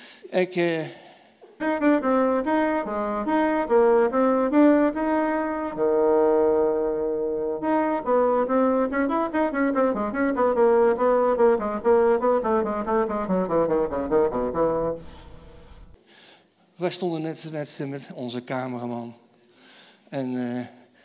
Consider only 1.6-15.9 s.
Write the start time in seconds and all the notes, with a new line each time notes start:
1.60 D#4
1.80 D4
2.01 C4
2.45 D#4
2.85 G#3
3.25 D#4
3.68 A#3
4.10 C4
4.50 D4
4.94 D#4
5.75 D#3
7.60 D#4
8.05 B3
8.47 C4
8.91 C#4
9.08 E4
9.33 D#4
9.52 C#4
9.74 C4
9.94 G#3
10.12 C#4
10.35 B3
10.54 A#3
10.97 B3
11.36 A#3
11.58 G#3
11.83 A#3
12.19 B3
12.43 A3
12.63 G#3
12.85 A3
13.08 G#3
13.27 F#3
13.48 E3
13.67 D#3
13.89 C#3
14.09 D#3
14.30 B2
14.53 E3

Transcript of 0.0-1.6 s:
Ik, eh,